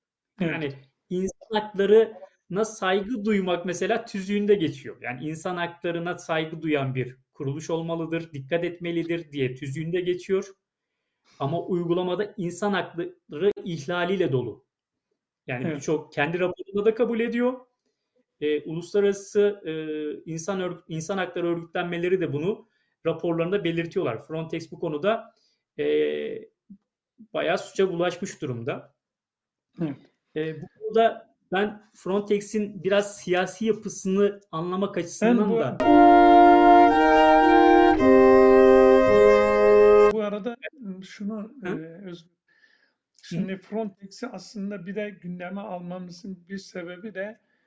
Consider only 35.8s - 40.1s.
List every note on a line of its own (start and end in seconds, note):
35.80 36.89 D4
35.80 36.90 F4
35.80 37.94 A#4
35.80 36.89 F5
36.89 37.96 D#4
36.89 37.41 D#4
36.89 37.96 G5
37.41 37.95 F4
37.95 39.06 C4
37.95 39.02 G4
37.95 40.11 C5
37.95 40.11 D#5
39.07 40.11 G#3
39.07 40.11 G#4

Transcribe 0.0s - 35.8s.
Evet. Yani insan haklarına saygı duymak mesela tüzüğünde geçiyor. Yani insan haklarına saygı duyan bir kuruluş olmalıdır, dikkat etmelidir diye tüzüğünde geçiyor. Ama uygulamada insan hakları ihlaliyle dolu. Yani evet. birçok kendi raporunda da kabul ediyor. E, uluslararası e, insan örgüt, insan hakları örgütlenmeleri de bunu raporlarında belirtiyorlar. Frontex bu konuda e, bayağı suça bulaşmış durumda. Evet. E, bu konuda ben Frontex'in biraz siyasi yapısını anlamak açısından ben bu, da...